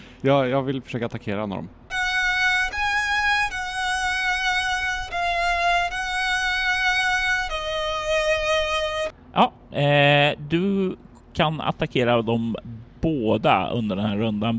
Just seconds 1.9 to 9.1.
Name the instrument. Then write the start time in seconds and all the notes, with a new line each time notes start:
violin
1.90 F#5
2.72 G#5
3.50 F#5
5.11 F5
5.90 F#5
7.49 D#5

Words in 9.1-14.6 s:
Ja, eh, du kan attackera dem båda under den här rundan.